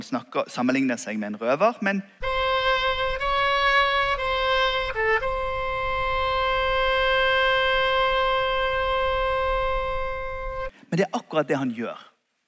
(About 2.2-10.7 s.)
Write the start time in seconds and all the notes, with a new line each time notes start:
2.22 C5
3.19 C#5
4.17 C5
4.95 A4
5.21 C5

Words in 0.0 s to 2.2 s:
han snakker, sammenligner seg med en røver, men,